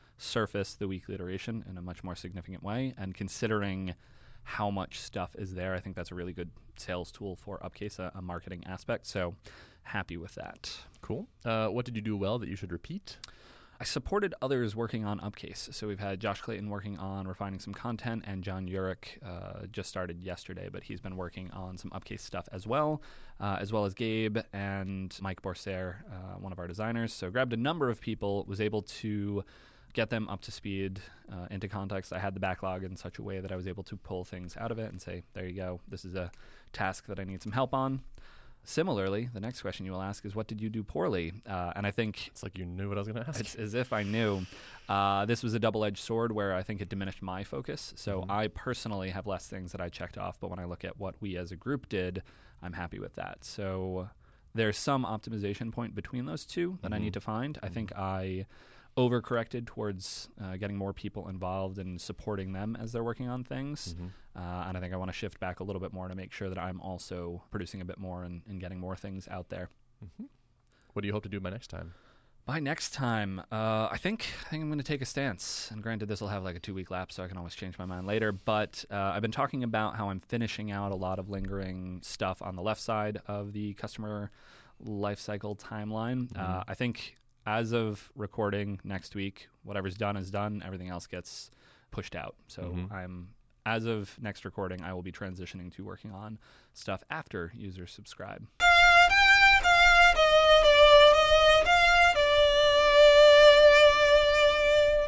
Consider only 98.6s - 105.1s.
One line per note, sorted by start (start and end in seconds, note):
98.60 99.09 F5
99.09 99.60 G5
99.63 100.14 F5
100.15 100.63 D#5
100.63 101.13 D5
101.13 101.64 D#5
101.65 102.15 F5
102.15 105.07 D5